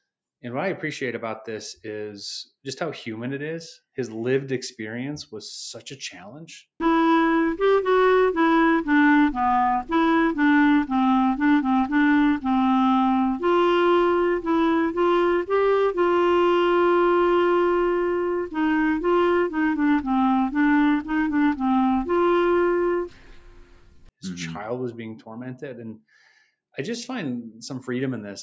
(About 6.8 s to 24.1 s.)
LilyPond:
\new Staff \with { instrumentName = "clarinet" } { \time 4/4 \tempo 4 = 118 e'4. g'8 fis'4 e'4 | d'4 b4 e'4 d'4 | c'4 d'8 c'8 d'4 c'4~ | c'4 f'2 e'4 |
f'4 g'4 f'2~ | f'2. dis'4 | f'4 dis'8 d'8 c'4 d'4 | dis'8 d'8 c'4 f'2 | }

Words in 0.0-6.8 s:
And what I appreciate about this is just how human it is. His lived experience was such a challenge.